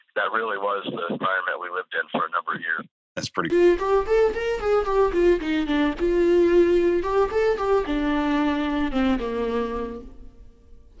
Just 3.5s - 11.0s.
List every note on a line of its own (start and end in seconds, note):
3.50 3.77 F4
3.79 4.06 G4
4.06 4.33 A4
4.34 4.60 A#4
4.60 4.85 G#4
4.85 5.12 G4
5.12 5.39 F4
5.40 5.66 D#4
5.66 5.93 D4
5.99 7.02 F4
7.02 7.29 G4
7.31 7.57 A4
7.57 7.84 G4
7.86 8.91 D4
8.91 9.18 C4
9.19 10.00 A#3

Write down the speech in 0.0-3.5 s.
that really was the environment we lived in for a number of years. That's pretty